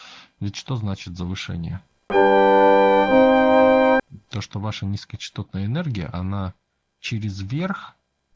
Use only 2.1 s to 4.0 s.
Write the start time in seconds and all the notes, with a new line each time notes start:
2.10 G3 D4 B4 G5
3.06 C4 D#4 C5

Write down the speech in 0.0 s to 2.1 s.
Ведь что значит завышение?